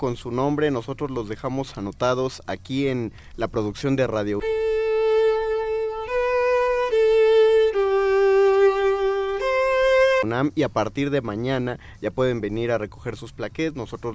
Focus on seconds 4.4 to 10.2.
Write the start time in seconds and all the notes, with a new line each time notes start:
4.41 A4
6.07 B4
6.90 A4
7.73 G4
9.40 C5